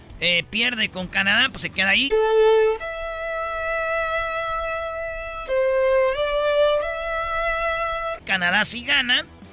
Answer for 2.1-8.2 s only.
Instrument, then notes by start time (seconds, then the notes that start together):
violin
2.10 A4
2.80 E5
5.48 C5
6.14 D5
6.82 E5